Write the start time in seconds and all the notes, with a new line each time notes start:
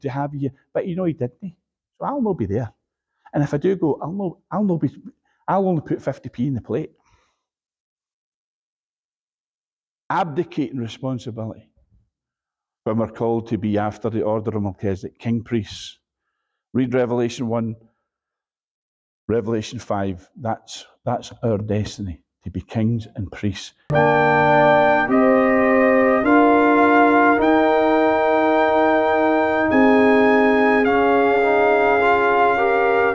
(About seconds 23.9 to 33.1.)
23.90 A#3 D4 D5 G5
25.07 C4 G4 C5 D#5
26.22 D4 F4 A#4 F5
27.37 D#4 G5
29.70 C4 G#4 G#5
30.83 C#4 F5
31.41 D#4
32.01 F4
32.57 G4 A#4